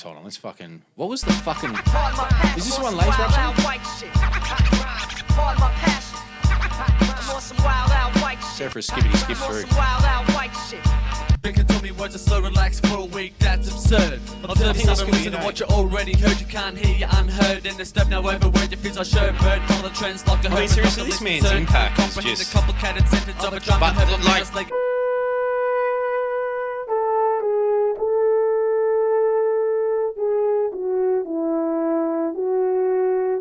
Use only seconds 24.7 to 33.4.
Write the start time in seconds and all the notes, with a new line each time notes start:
24.70 B4
26.88 A4
27.40 G#4
27.98 A4
30.16 G#4
30.72 F#4
31.25 E4
32.34 F#4